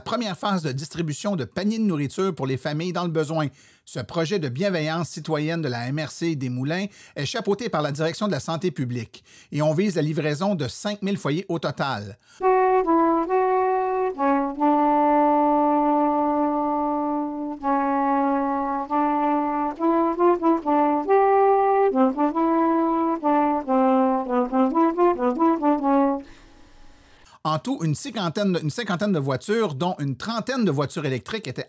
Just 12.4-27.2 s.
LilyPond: \new Staff \with { instrumentName = "saxophone" } { \time 4/4 \tempo 4 = 139 fis'4 e'4 fis'2 | cis'4 d'2.~ | d'1 | cis'2. d'4~ |
d'4 e'4 f'8 e'8 d'4 | g'2 c'8 d'8 e'4~ | e'4 d'4 c'4. b8 | c'8 e'8 f'8 b8 e'8 d'8 cis'4 | }